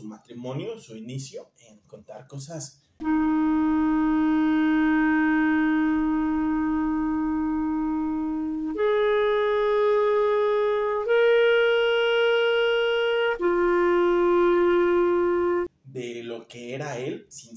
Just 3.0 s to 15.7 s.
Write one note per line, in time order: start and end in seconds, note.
3.00 8.75 D#4
8.75 11.06 G#4
11.06 13.36 A#4
13.39 15.67 F4